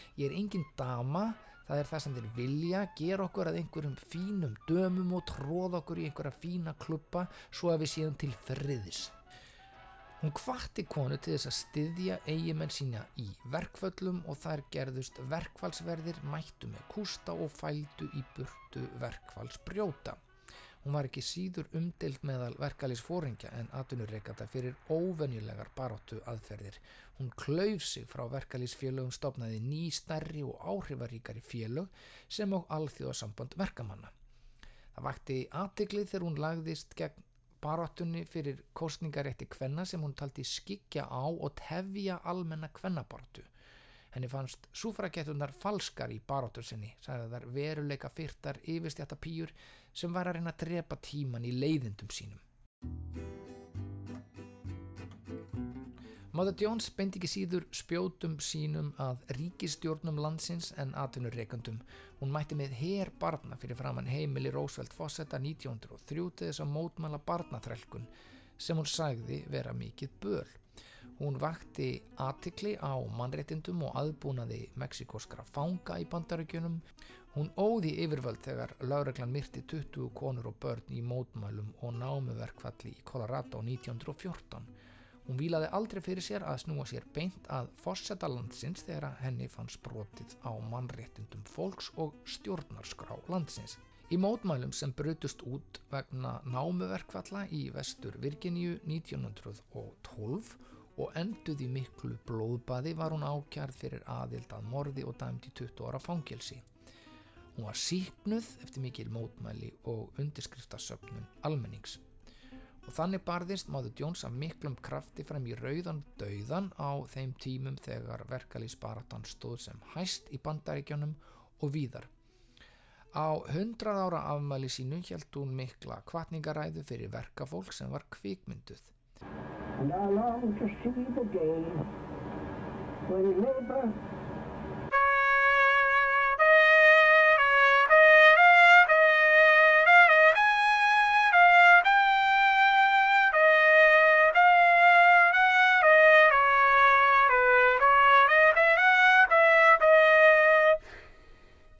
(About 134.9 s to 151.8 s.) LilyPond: \new Staff \with { instrumentName = "trumpet" } { \time 4/4 \tempo 4 = 121 cis''2. dis''4~ | dis''4 cis''4 dis''4 f''4 | dis''2 f''8 dis''8 gis''4~ | gis''4 f''4 g''2~ |
g''4 dis''2 f''4~ | f''4 fis''4 dis''4 cis''4~ | cis''4 b'4 cis''4 dis''8 e''8 | fis''4 e''4 dis''2 | }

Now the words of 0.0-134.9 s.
ég er engin dama, það er það sem þeir vilja, gera okkur að einhverjum fínum dömum og tróða okkur í einhverja fína klubba svo að við séum til friðis. Hún hvatti konu til þess að styðja eigimenn sína í verkföllum og þær gerðust verkfallsverðir mættu með kústa og fældu í burtu verkfallsbrjóta. Hún var ekki síður umdelt meðal verkalýsfóringja en atvinnureikata fyrir óvenjulegar baróttu aðferðir. Hún klauf sig frá verkalýsfélögum stopnaði ný stærri og áhrifaríkari félög sem á alþjóðasamband verkamanna. Það vakti aðtiklið þegar hún lagðist gegn baróttunni fyrir kostningarétti kvenna sem hún taldi skikja á og tefja almenna kvennabaróttu. Henni fannst súfragettunar falskar í baróttur sinni, sagði þar veruleika fyrtar yfirstjata pýjur sem var að reyna að drepa tíman í leiðindum sínum. Mother Jones beindi ekki síður spjótum sínum að ríkistjórnum landsins en atvinnureikandum. Hún mætti með her barna fyrir framann heimili Roosevelt Fossetta 1903 til þess að mótmæla barnaþrælkun sem hún sagði vera mikill böl. Hún vakti aðtikli á mannréttindum og aðbúnaði mexikoskra fanga í bandaríkjunum. Hún óði yfirvöld þegar lauraglan myrti 20 konur og börn í mótmælum og námuverkvalli í Colorado 1914. Hún vílaði aldrei fyrir sér að snúa sér beint að fórsetta landsins þegar henni fann sprotið á mannréttindum fólks og stjórnarskrá landsins. Í mótmælum sem brutust út vegna námuverkvalla í vestur Virginíu 1912 og enduð í miklu blóðbaði var hún ákjærð fyrir aðild að morði og dæmt í 20 ára fangelsi. Hún var síknuð eftir mikil mótmæli og undirskriftasöfnun almennings. Og þannig barðist Máður Jones af miklum krafti fram í rauðan dauðan á þeim tímum þegar verkalýsbaratan stóð sem hæst í bandaríkjónum og víðar. Á hundrað ára afmæli sínu held hún mikla kvartningaræðu fyrir verkafólk sem var kvikmynduð.